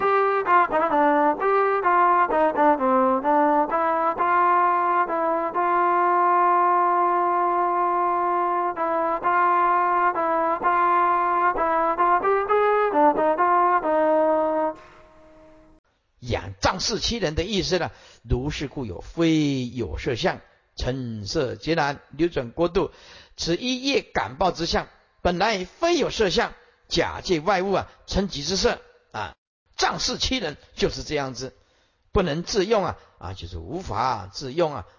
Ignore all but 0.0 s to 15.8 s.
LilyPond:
\new Staff \with { instrumentName = "trombone" } { \time 4/4 \tempo 4 = 130 g'4 f'8 dis'16 e'16 d'4 g'4 | f'4 dis'8 d'8 c'4 d'4 | e'4 f'2 e'4 | f'1~ |
f'2. e'4 | f'2 e'4 f'4~ | f'4 e'4 f'8 g'8 gis'4 | d'8 dis'8 f'4 dis'2 | }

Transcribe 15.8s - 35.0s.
养仗势欺人的意思呢。如是故有非有色相，成色皆然，流转过度，此一业感报之相。本来非有色相，假借外物啊，成己之色啊，仗势欺人就是这样子，不能自用啊啊，就是无法自用啊。